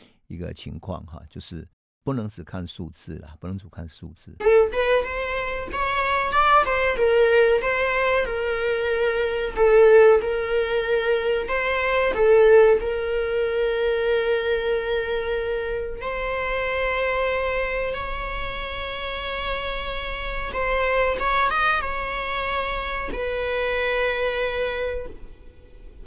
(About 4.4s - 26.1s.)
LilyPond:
\new Staff \with { instrumentName = "viola" } { \time 4/4 \tempo 4 = 93 a'8 b'8 c''4 cis''4 d''8 c''8 | ais'4 c''4 ais'2 | a'4 ais'2 c''4 | a'4 ais'2.~ |
ais'2 c''2~ | c''4 cis''2.~ | cis''4 c''4 cis''8 dis''8 cis''4~ | cis''4 b'2. | }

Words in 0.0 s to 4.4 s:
一个情况哈，就是不能只看数字啦，不能只看数字。